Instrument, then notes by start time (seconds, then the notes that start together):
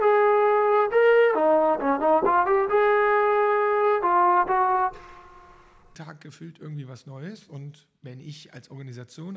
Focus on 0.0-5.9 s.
trombone
0.00 G#4
0.91 A#4
1.34 D#4
1.80 C#4
2.00 D#4
2.25 F4
2.46 G4
2.69 G#4
4.02 F4
4.47 F#4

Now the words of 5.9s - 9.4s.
Tag gefühlt irgendwie was Neues. Und wenn ich als Organisation,